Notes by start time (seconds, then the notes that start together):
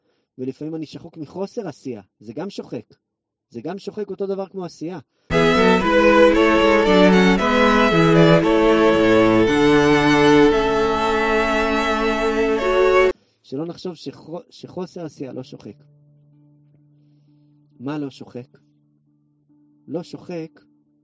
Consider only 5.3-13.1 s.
5.30 E3 B3 G#4 E5
5.55 F#3 A4
5.79 G#3 E4 B4
6.34 A3 A4 C#5
6.61 G#3
6.85 F#3 D4 D5
7.12 C#4 F#5
7.37 G#3 B3 B4 E5
7.90 E3 E4 G#4
8.14 D5
8.42 A3 A4 C#5
8.95 A2
9.46 D3 D4 F#5
10.50 A3 C#4 E5
12.58 F#4 C#5